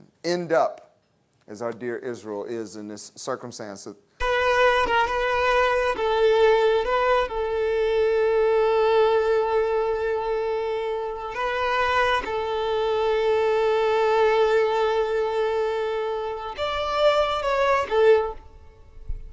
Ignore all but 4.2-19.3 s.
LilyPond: \new Staff \with { instrumentName = "violin" } { \time 4/4 \tempo 4 = 136 b'4. ais'8 b'2 | a'2 b'4 a'4~ | a'1~ | a'1~ |
a'16 b'2 a'4.~ a'16~ | a'1~ | a'1 | d''2 cis''4 a'4 | }